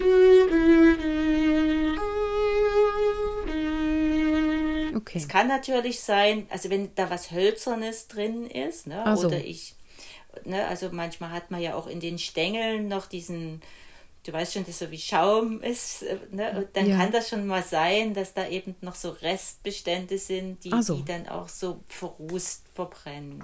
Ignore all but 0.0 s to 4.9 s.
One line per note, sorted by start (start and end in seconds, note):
0.00 0.47 F#4
0.49 0.98 E4
0.98 1.96 D#4
1.96 3.44 G#4
3.47 4.92 D#4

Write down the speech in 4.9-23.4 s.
Okay. Es kann natürlich sein, also wenn da was Hölzernes drin ist, ne, so. oder ich, ne, also manchmal hat man ja auch in den Stängeln noch diesen, du weißt schon, das so wie Schaum ist, äh, ne, dann ja. kann das schon mal sein, dass da eben noch so Restbestände sind, die, so. die dann auch so verrußt verbrennen.